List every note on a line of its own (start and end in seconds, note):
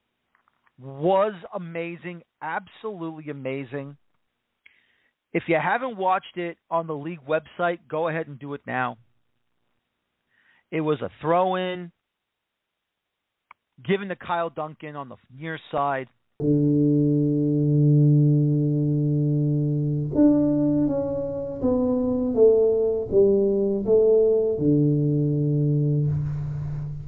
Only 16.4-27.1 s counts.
16.40 20.10 D3
20.14 20.87 D4
20.87 21.61 C#4
21.61 22.34 B3
22.34 23.08 A3
23.11 23.85 G3
23.85 24.58 A3
24.58 26.06 D3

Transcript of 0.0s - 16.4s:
was amazing, absolutely amazing. If you haven't watched it on the league website, go ahead and do it now. It was a throw-in given to Kyle Duncan on the near side,